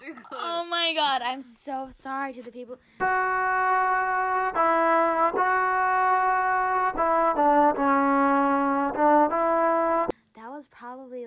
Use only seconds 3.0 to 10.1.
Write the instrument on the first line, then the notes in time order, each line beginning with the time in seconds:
trombone
3.00 F#4
4.54 E4
5.36 F#4
6.96 E4
7.35 D4
7.75 C#4
8.95 D4
9.29 E4